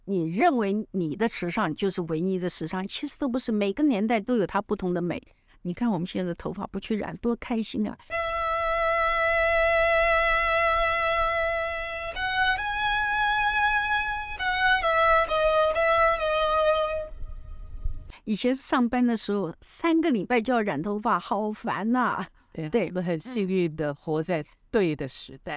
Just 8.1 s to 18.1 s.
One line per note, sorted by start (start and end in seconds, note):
8.10 12.13 E5
12.15 12.57 F#5
12.57 14.36 G#5
14.38 14.82 F#5
14.82 15.26 E5
15.28 15.73 D#5
15.74 16.18 E5
16.18 17.08 D#5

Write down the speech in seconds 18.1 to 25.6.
以前上班的时候，三个礼拜就要染头发，好烦呐、啊。对，我们很幸运的活在对的时代。